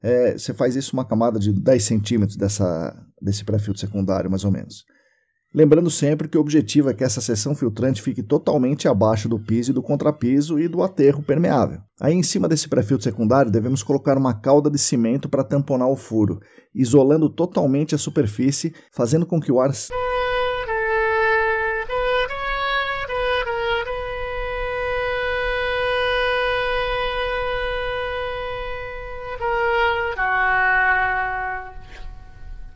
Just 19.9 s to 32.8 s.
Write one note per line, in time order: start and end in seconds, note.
19.90 20.66 B4
20.66 21.85 A4
21.88 22.28 B4
22.28 23.07 C#5
23.08 23.45 B4
23.45 23.85 A#4
23.85 29.38 B4
29.40 30.16 A#4
30.16 31.74 F#4